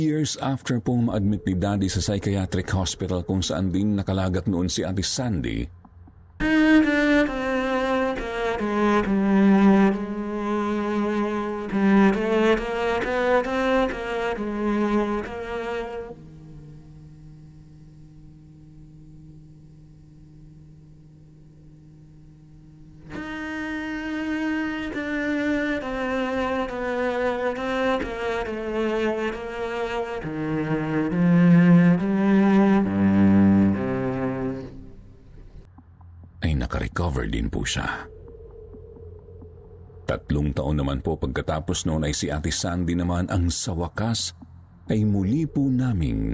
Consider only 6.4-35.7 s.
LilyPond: \new Staff \with { instrumentName = "cello" } { \time 4/4 \tempo 4 = 68 dis'8 d'8 c'4 ais8 gis8 g4 | gis2 g8 a8 ais8 b8 | c'8 ais8 gis4 ais4 dis4~ | dis1~ |
dis2. dis'4~ | dis'4 d'4 c'4 b4 | c'8 ais8 a4 ais4 dis4 | f4 g4 g,4 c4 | }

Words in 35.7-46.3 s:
ay nakarecover din po siya. Tatlong taon naman po pagkatapos noon ay si Ate Sandy naman ang sa wakas ay muli po naming